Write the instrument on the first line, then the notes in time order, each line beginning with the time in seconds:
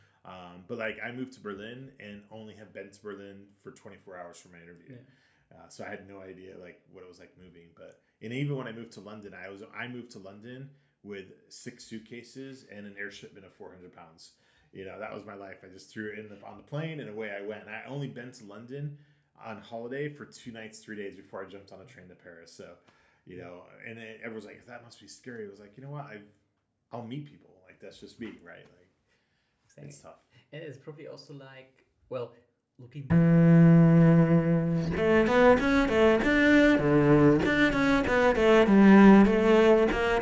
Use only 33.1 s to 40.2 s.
cello
33.10 E3
34.96 A3
35.26 B3
35.59 C#4
35.88 A3
36.23 D4
36.78 D3
37.45 D4
37.73 C#4
38.07 B3
38.35 A3
38.66 G3
39.25 A3
39.91 A#3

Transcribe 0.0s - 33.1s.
Um, but like I moved to Berlin and only have been to Berlin for 24 hours for my interview. Yeah. Uh, so I had no idea like what it was like moving. But and even when I moved to London, I was I moved to London with six suitcases and an air shipment of 400 pounds. You know that was my life. I just threw it in the, on the plane and away I went. And I only been to London on holiday for two nights, three days before I jumped on a train to Paris. So, you know, and it, everyone's like, that must be scary. It was like, you know what? I've I'll meet people. Like that's just me, right? Like it's tough. And it's probably also like, well, looking